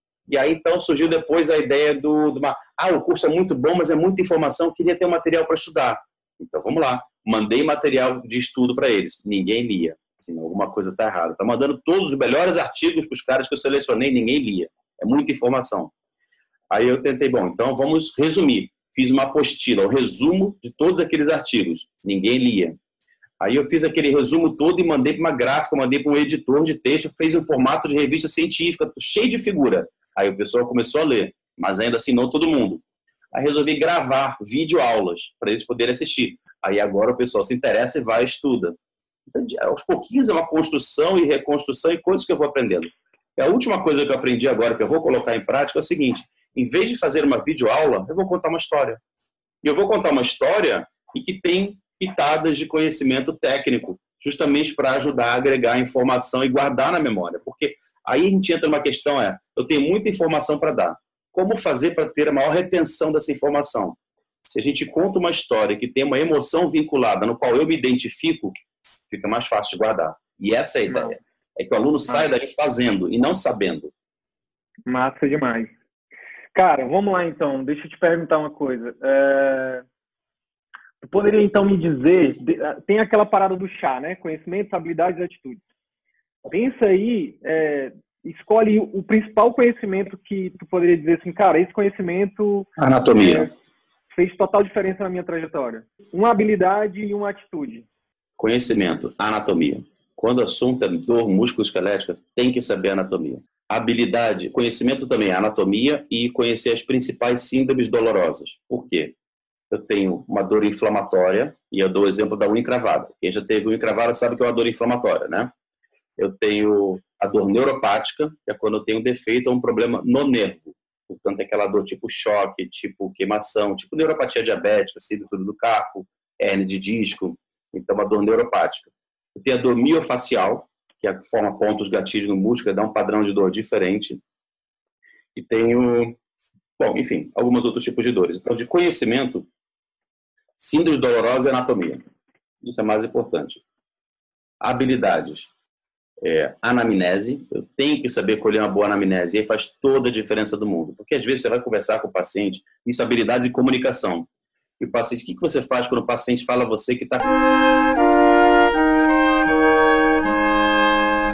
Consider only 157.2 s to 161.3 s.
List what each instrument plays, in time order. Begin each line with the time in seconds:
157.20 bassoon C4, clarinet D#4, oboe C5, flute G#5
157.95 bassoon D4, clarinet F4, oboe A#4, flute F5
158.71 clarinet D#4, bassoon D#4, flute G5
159.08 oboe C5
159.46 bassoon D#3, oboe C#5
160.20 bassoon G#3, oboe C5, flute G#5